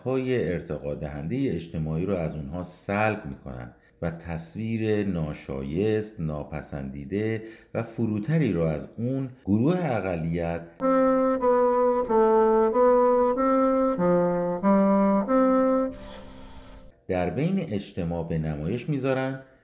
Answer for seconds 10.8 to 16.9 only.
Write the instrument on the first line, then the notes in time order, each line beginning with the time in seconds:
bassoon
10.80 C4
11.39 B3
12.08 A3
12.71 B3
13.35 C4
13.97 F3
14.62 G3
15.26 C4